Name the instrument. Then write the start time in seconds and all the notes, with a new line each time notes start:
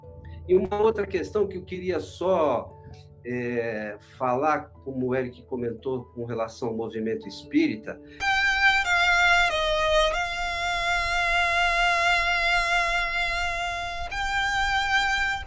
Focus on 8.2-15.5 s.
violin
8.20 G5
8.84 F5
9.49 D#5
10.13 F5
14.10 G5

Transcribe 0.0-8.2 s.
E uma outra questão que eu queria só é, falar, como o Eric comentou com relação ao movimento espírita,